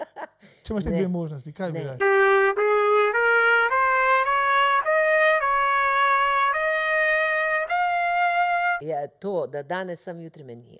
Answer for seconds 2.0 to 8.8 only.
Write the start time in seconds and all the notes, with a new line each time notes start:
2.00 G4
2.56 G#4
3.13 A#4
3.70 C5
4.24 C#5
4.85 D#5
5.40 C#5
6.53 D#5
7.68 F5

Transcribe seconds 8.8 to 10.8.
je to, da danes sem, jutri me ni.